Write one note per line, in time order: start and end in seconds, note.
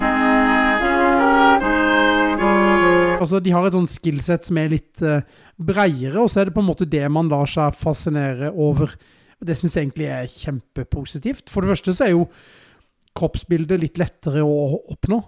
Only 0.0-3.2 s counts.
0.00 0.80 G#3
0.00 0.77 C4
0.00 0.80 D#4
0.00 1.17 G#4
0.80 1.60 C#3
0.80 1.60 C#4
0.80 1.20 F4
1.18 1.60 G4
1.18 1.58 A#4
1.59 2.39 G#3
1.59 2.37 D#4
1.59 3.20 G#4
1.59 2.37 C5
2.37 2.79 G3
2.37 3.17 F4
2.37 3.17 C#5
2.80 3.20 F3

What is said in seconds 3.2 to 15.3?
Altså, de har et sånn skillset som er litt uh, breiere, og så er det på en måte det man lar seg fascinere over. Det syns jeg egentlig er kjempepositivt. For det første så er jo kroppsbildet litt lettere å oppnå.